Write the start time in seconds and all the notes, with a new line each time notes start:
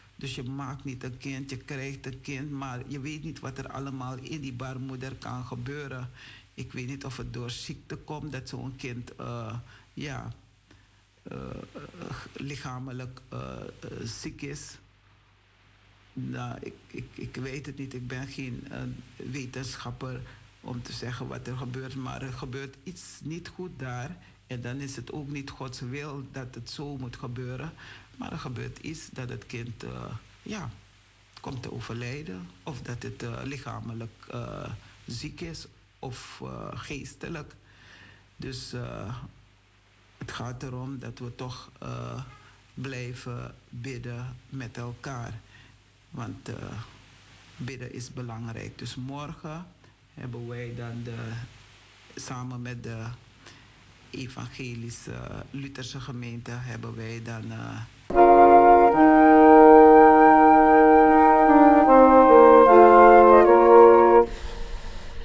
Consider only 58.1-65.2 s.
58.10 C#3 F4 A#4 F5
58.89 D#3 D#4 G5
61.07 D#4
61.46 D4
61.86 C4 C5
62.27 A#3
62.64 A3 F4 F5
63.29 D#5
63.44 A#3 A#4 C#5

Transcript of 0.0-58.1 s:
Dus je maakt niet een kind, je krijgt een kind, maar je weet niet wat er allemaal in die baarmoeder kan gebeuren. Ik weet niet of het door ziekte komt dat zo'n kind uh, ja, lichamelijk ziek is. Nou, ik, ik, ik weet het niet. Ik ben geen wetenschapper om te zeggen wat er gebeurt. Maar er gebeurt iets niet goed daar. En dan is het ook niet Gods wil dat het zo moet gebeuren. Maar er gebeurt iets dat het kind uh, ja, komt te overlijden. Of dat het uh, lichamelijk ziek is of geestelijk. Dus het gaat erom dat we toch blijven bidden met elkaar. Want bidden is belangrijk. Dus morgen hebben wij dan de, samen met de evangelische Lutherse gemeente hebben wij dan uh,